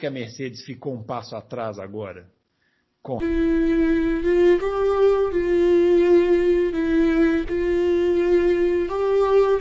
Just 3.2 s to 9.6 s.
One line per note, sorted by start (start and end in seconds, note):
3.20 4.24 E4
4.24 4.59 F4
4.60 5.31 G4
5.31 6.73 F4
6.73 7.44 E4
7.49 8.89 F4
8.89 9.60 G4